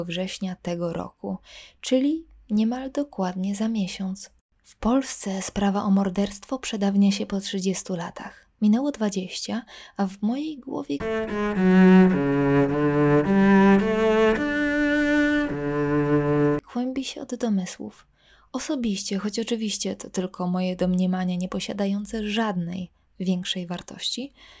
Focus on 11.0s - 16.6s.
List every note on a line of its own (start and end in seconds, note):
11.00 11.28 A3
11.29 11.56 G#3
11.56 12.12 F#3
12.13 12.69 C#3
12.69 13.24 D3
13.24 13.80 G3
13.80 14.36 A3
14.36 15.48 D4
15.50 16.59 D3